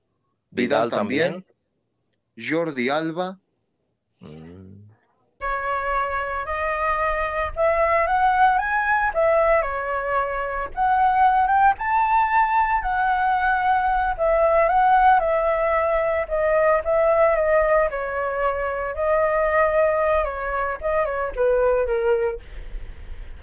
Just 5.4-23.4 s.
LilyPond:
\new Staff \with { instrumentName = "flute" } { \time 4/4 \tempo 4 = 113 cis''2 dis''2 | e''4 fis''4 gis''4 e''4 | cis''2 fis''4. g''8 | a''2 fis''2~ |
fis''8 e''4 fis''4 e''4.~ | e''8 dis''4 e''4 dis''4 cis''8~ | cis''4. dis''2~ dis''8 | cis''4 dis''8 cis''8 b'4 ais'4 | }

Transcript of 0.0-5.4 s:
Vidal Vidal también, también. Jordi Alba, Mm,